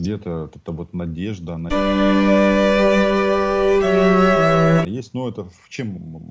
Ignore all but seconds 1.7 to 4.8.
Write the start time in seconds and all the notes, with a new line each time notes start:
1.70 G3 D4 B4 D5
2.77 G4
3.81 F#3 C#5 E5
4.36 E3